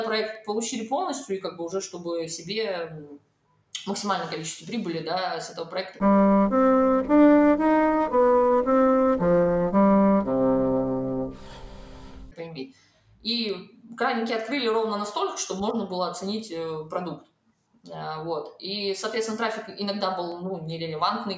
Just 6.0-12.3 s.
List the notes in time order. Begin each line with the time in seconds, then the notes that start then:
6.00 G3
6.49 C4
7.07 D4
7.58 D#4
8.10 B3
8.65 C4
9.19 F3
9.71 G3
10.23 C3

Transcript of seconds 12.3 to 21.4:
поиметь. И краники открыли ровно настолько, чтобы можно было оценить э, продукт. Вот. И, соответственно, трафик иногда был ну, нерелевантный